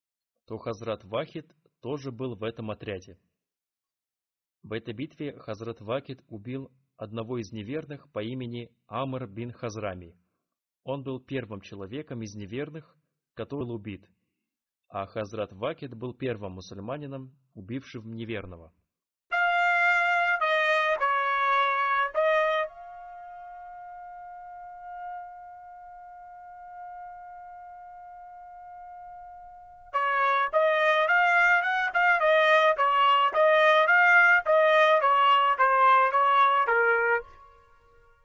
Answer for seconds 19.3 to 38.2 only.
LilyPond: \new Staff \with { instrumentName = "trumpet" } { \time 4/4 \tempo 4 = 107 f''2 dis''4 cis''4~ | cis''4 dis''4 f''2~ | f''1~ | f''1~ |
f''2. cis''4 | dis''4 f''4 fis''8 f''8 dis''4 | cis''4 dis''4 f''4 dis''4 | cis''4 c''4 cis''4 ais'4 | }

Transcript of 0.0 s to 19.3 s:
то Хазрат Вахид тоже был в этом отряде. В этой битве Хазрат Вакид убил одного из неверных по имени Амр бин Хазрами. Он был первым человеком из неверных, который был убит, а Хазрат Вакид был первым мусульманином, убившим неверного.